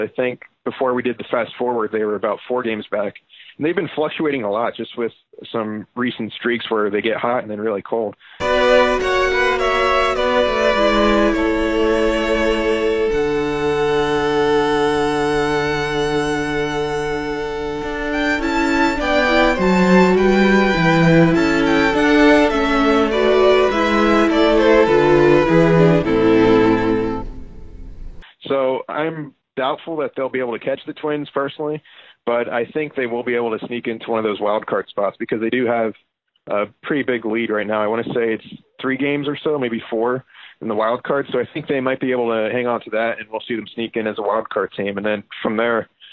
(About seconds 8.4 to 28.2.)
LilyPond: <<
  \new Staff \with { instrumentName = "violin" } { \time 4/4 \tempo 4 = 102 d''4 fis''4 e''4 d''4~ | d''4 cis''2. | fis''1~ | fis''1~ |
fis''8 g''8 a''4 g''4 a''4 | g''2 a''8 g''8 fis''4 | e''4 d''4 e''4 d''8 c''8 | b'2 a'2 | }
  \new Staff \with { instrumentName = "violin" } { \time 4/4 b'4 cis''8 b'8 cis''4 b'4~ | b'4 a'2.~ | a'1~ | a'1~ |
a'2 d''4 c''4 | b'2 a'2~ | a'4 b'2 a'4~ | a'4 gis'4 e'2 | }
  \new Staff \with { instrumentName = "viola" } { \time 4/4 fis'1 | e'1 | d'1~ | d'1~ |
d'4 e'4 d'8 e'8 fis'4~ | fis'4 e'2 d'4 | cis'4 fis'4 e'2 | f'4 e'8 d'8 c'2 | }
  \new Staff \with { instrumentName = "cello" } { \time 4/4 b4 ais2 b8 a8 | gis4 a2. | d1~ | d1 |
d'4 cis'4 b4 fis4 | g4 e4 cis'4 d'4 | a2 gis4 a4 | d4 e4 a,2 | }
>>